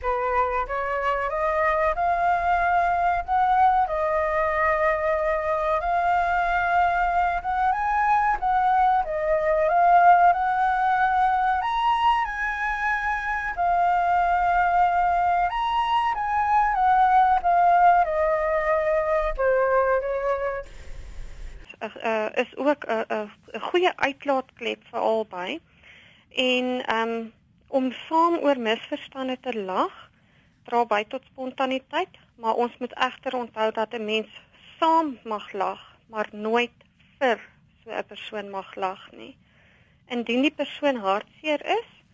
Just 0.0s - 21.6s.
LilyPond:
\new Staff \with { instrumentName = "flute" } { \time 4/4 \tempo 4 = 93 b'4 cis''4 dis''4 f''4~ | f''4 fis''4 dis''2~ | dis''4 f''2~ f''8 fis''8 | gis''4 fis''4 dis''4 f''4 |
fis''2 ais''4 gis''4~ | gis''4 f''2. | ais''4 gis''4 fis''4 f''4 | dis''2 c''4 cis''4 | }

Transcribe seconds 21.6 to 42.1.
uh, is ook 'n uh, 'n uh, goeie uitlaatklep vir albei. En um om saam oor misverstande te lag dra by tot spontaniteit, maar ons moet egter onthou dat 'n mens saam mag lag, maar nooit vir so 'n persoon mag lag nie. Indien die persoon hartseer is